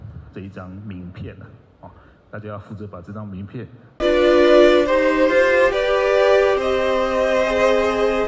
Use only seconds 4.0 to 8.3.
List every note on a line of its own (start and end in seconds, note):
4.00 4.89 D4
4.00 4.86 F4
4.00 4.86 B4
4.00 4.86 D5
4.86 5.29 D#4
4.86 7.44 G4
4.86 5.71 C5
5.29 5.71 F4
5.71 6.56 G4
5.71 6.56 B4
5.71 6.58 D5
6.56 8.27 C4
6.56 8.27 C5
6.56 8.27 D#5
7.46 8.27 G#4